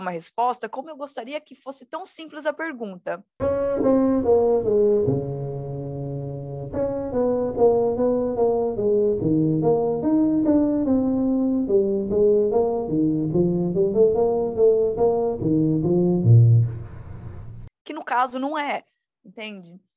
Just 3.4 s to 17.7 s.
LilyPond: \new Staff \with { instrumentName = "tuba" } { \time 4/4 \tempo 4 = 145 cis'4 c'4 ais4 gis4 | cis1 | cis'4 b4 ais4 b4 | ais4 gis4 dis4 ais4 |
dis'4 d'4 c'2 | g4 gis4 ais4 dis4 | f4 g8 a8 ais4 a4 | ais4 dis4 f4 ais,4 | }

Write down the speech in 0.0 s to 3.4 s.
uma resposta, como eu gostaria que fosse tão simples a pergunta,